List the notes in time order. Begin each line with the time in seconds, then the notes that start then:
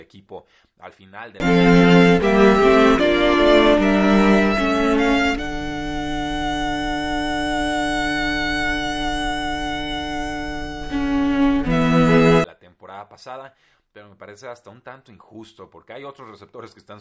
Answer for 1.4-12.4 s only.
1.40 F3 C4 A4 F5
2.20 G3 A#3 G4 E5
2.59 A3 C4
2.98 A#3 D4 F4 D5
3.38 A3
3.77 G3 A#4 E5
4.54 A3 C#4 A4
4.97 F5
5.35 D3 D4 F#5
10.90 C#4
11.65 E3 B3 E5
12.07 G#4